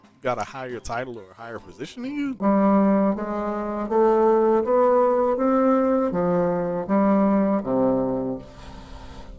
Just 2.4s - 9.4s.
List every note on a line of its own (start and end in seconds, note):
2.40 3.15 G3
3.15 3.88 G#3
3.88 4.63 A3
4.64 5.37 B3
5.37 6.11 C4
6.11 6.86 F3
6.87 7.62 G3
7.63 8.38 C3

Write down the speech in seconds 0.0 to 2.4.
got a higher title or a higher position than you.